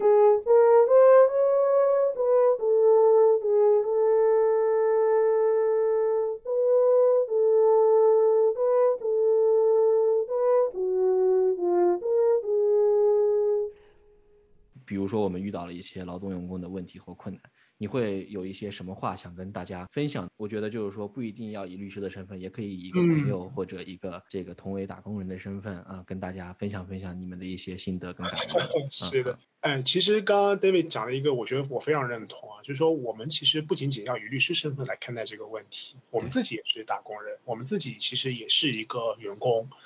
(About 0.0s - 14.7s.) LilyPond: \new Staff \with { instrumentName = "horn" } { \time 4/4 \tempo 4 = 140 gis'4 ais'4 c''4 cis''4~ | cis''4 b'4 a'2 | gis'4 a'2.~ | a'2. b'4~ |
b'4 a'2. | b'4 a'2. | b'4 fis'2 f'4 | ais'4 gis'2. | }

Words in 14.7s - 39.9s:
比如说我们遇到了一些劳动用工的问题或困难。你会有一些什么话想跟大家分享？我觉得就是说，不一定要以律师的身份，也可以以一个朋友或者一个这个同为打工人的身份啊，跟大家分享分享你们的一些心得跟感受。是的，哎，其实刚刚 David 讲了一个，我觉得我非常认同啊，就是说我们其实不仅仅要以律师身份来看待这个问题，我们自己也是打工人，我们自己其实也是一个员工